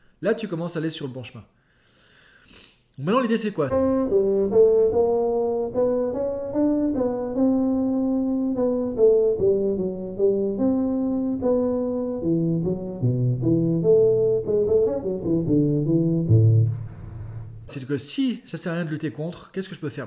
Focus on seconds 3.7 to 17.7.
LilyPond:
\new Staff \with { instrumentName = "tuba" } { \time 4/4 \tempo 4 = 148 c'4 g4 a4 ais4~ | ais4 b4 cis'4 d'4 | b4 c'2. | b4 a4 g4 fis4 |
g4 c'2 b4~ | b4 e4 fis4 b,4 | e4 a4. gis8 a8 cis'8 | fis8 e8 d4 e4 a,4 | }